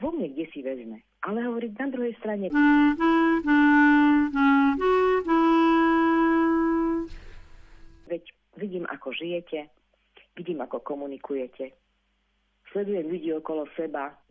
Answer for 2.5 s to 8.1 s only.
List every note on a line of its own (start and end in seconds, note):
2.50 2.95 D4
2.96 3.42 E4
3.44 4.31 D4
4.31 4.76 C#4
4.77 5.22 F#4
5.25 7.07 E4